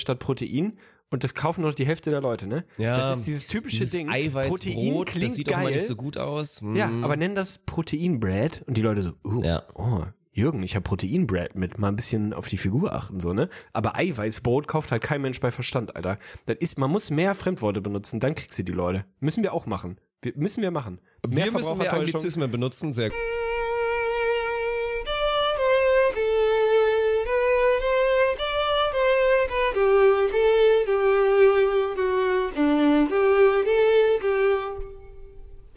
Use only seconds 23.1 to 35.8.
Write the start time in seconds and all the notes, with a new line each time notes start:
23.10 A#4
25.05 D5
25.57 C5
26.14 A4
27.25 B4
27.80 C5
28.38 D5
28.92 C5
29.49 B4
29.74 G4
30.32 A4
30.86 G4
31.95 F#4
32.55 D4
33.09 G4
33.65 A4
34.21 G4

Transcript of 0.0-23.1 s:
statt Protein. Und das kaufen noch die Hälfte der Leute, ne? das ist dieses typische dieses Ding. Eiweißbrot, das sieht geil. auch mal nicht so gut aus. Hm. Ja, aber nenn das Proteinbread und die Leute so, uh, Ja. oh, Jürgen, ich habe Proteinbread mit, mal ein bisschen auf die Figur achten, so, ne? Aber Eiweißbrot kauft halt kein Mensch bei Verstand, Alter. Das ist, man muss mehr Fremdworte benutzen, dann kriegst du die Leute. Müssen wir auch machen. Wir, müssen wir machen. Wir müssen mehr Anglizismen benutzen, sehr